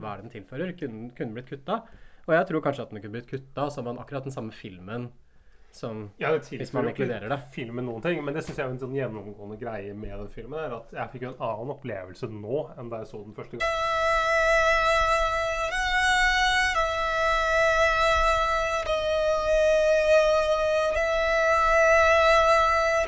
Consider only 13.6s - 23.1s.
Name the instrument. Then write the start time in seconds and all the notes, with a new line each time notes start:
violin
13.60 E5
15.71 F#5
16.74 E5
18.85 D#5
20.95 E5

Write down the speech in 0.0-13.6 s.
Hva er det den tilfører? Kunne kunne den blitt kutta? Og jeg tror kanskje at den kunne blitt kutta, så man akkurat den samme filmen som Ja, det Hvis man tilfører jo inkluderer det. filmen noen ting, men det syns jeg er en sånn gjennomgående greie med den filmen. er At jeg fikk jo en annen opplevelse nå enn da jeg så den første